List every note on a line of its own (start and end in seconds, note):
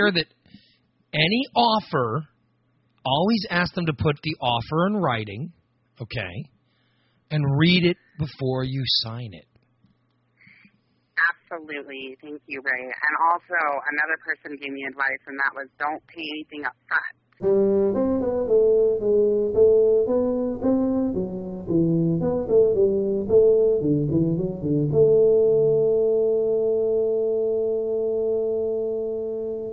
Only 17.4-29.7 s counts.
17.41 17.94 G3
17.94 18.21 C4
18.21 18.47 B3
18.47 19.00 A3
19.00 19.53 G#3
19.54 20.06 A3
20.06 20.60 B3
20.61 21.14 C4
21.14 21.67 F#3
21.68 22.20 E3
22.20 22.47 B3
22.48 22.74 A3
22.74 23.27 G3
23.29 23.81 A3
23.81 24.07 D3
24.11 24.37 E3
24.37 24.62 F#3
24.62 24.88 D3
24.91 29.73 A3